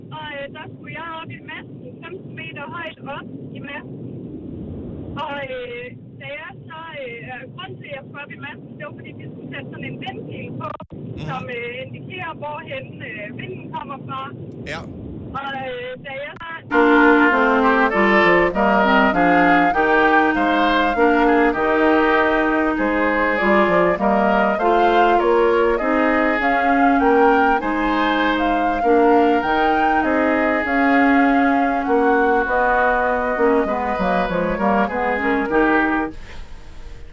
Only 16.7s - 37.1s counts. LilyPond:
<<
  \new Staff \with { instrumentName = "flute" } { \time 4/4 \tempo 4 = 99 ais'4 c''4 d''4 dis''4 | f''4 g''4 f''2 | dis''2 c''4 d''4 | dis''4 f''4 cis''4 dis''4 |
f''4 g''4 gis''4~ gis''16 f''8.~ | f''4 g''4 dis''4 f''4~ | f''4 fis''4 dis''2~ | dis''4 cis''4 b'8 ais'4. | }
  \new Staff \with { instrumentName = "oboe" } { \time 4/4 f'4. g'8 a'4 ais'4 | gis'4 g'4 c''4 ais'8 gis'8 | g'2 gis'2 | ais'4 c''4 ais'4 gis'4~ |
gis'4 ais'4 c''2 | ais'2 gis'2~ | gis'4 fis'2. | b'4. ais'8 gis'4 g'4 | }
  \new Staff \with { instrumentName = "clarinet" } { \time 4/4 d'4 c'4 f'4 ais8 c'8 | d'4 dis'2 d'4 | dis'2. f'4 | ais4 f'2 dis'4 |
cis'2 dis'2 | d'4 dis'2 cis'4~ | cis'2 b4. cis'8 | b8 ais8 gis8 ais8 b8 cis'8 dis'4 | }
  \new Staff \with { instrumentName = "bassoon" } { \time 4/4 ais4 a4 g8 f8 g4 | f4 dis4 gis4 ais4 | dis2 gis4 g8 f8 | g4 a4 ais4 c'4 |
cis'4 ais4 gis2 | ais4 dis4 c'4 cis'4~ | cis'4 ais4 b4. ais8 | gis8 fis8 f8 g8 gis4 dis4 | }
>>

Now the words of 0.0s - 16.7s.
og øh, der skulle jeg op i masten, 15 meter højt op i masten. Og øh, da jeg så, øh, grunden til, at jeg skulle op i masten, det var fordi, vi skulle sætte sådan en vindpil på, mm. som øh, indikerer, hvorhen øh, vinden kommer fra. Ja. Og øh, da jeg så